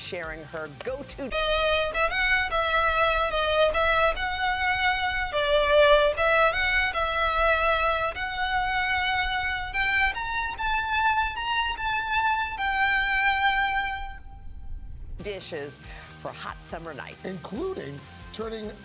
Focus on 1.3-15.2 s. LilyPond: \new Staff \with { instrumentName = "violin" } { \time 4/4 \tempo 4 = 149 dis''4. e''8 fis''4 e''4~ | e''4 dis''4 e''4 fis''4~ | fis''2 d''2 | e''4 fis''4 e''2~ |
e''4 fis''2.~ | fis''4 g''4 ais''4 a''4~ | a''4 ais''4 a''2 | g''1 | }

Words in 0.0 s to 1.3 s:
sharing her go-to